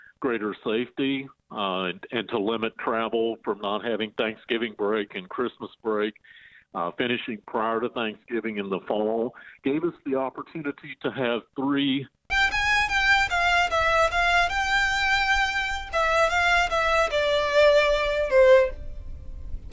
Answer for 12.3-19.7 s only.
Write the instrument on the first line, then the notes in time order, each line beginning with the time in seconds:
violin
12.30 G5
12.51 G#5
12.88 G5
13.30 F5
13.70 E5
14.11 F5
14.49 G5
15.93 E5
16.29 F5
16.70 E5
17.11 D5
18.30 C5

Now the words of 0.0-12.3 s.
greater safety uh, and, and, to limit travel from not having Thanksgiving break and Christmas break, uh, finishing prior to Thanksgiving in the fall, gave us the opportunity to have three